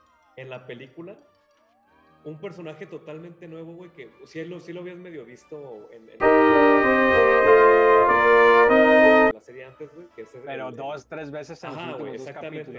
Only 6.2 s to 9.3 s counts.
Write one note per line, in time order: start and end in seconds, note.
6.20 6.52 D#4
6.20 7.43 G4
6.20 6.82 A#4
6.20 8.08 D#5
6.52 6.82 D4
6.82 7.13 C4
6.82 8.07 C5
7.14 7.44 A#3
7.44 8.06 A3
7.44 8.68 F4
8.07 8.68 A#3
8.07 9.01 A#4
8.07 8.69 D5
8.68 9.31 C4
8.68 9.31 D#4
8.68 9.31 D#5
9.02 9.31 A4